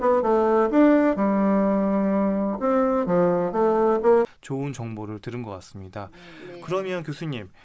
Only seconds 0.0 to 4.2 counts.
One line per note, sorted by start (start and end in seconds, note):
0.00 0.22 B3
0.22 0.69 A3
0.70 1.16 D4
1.16 2.57 G3
2.59 3.06 C4
3.06 3.52 F3
3.52 3.99 A3
4.02 4.25 A#3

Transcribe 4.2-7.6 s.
좋은 정보를 들은 것 같습니다. 네. 그러면 교수님